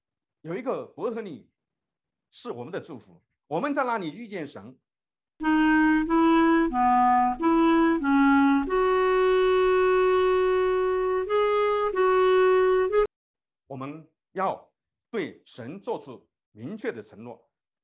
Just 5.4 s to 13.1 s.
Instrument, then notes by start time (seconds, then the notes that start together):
clarinet
5.40 D#4
6.06 E4
6.69 B3
7.39 E4
7.99 C#4
8.66 F#4
11.26 G#4
11.92 F#4
12.89 G#4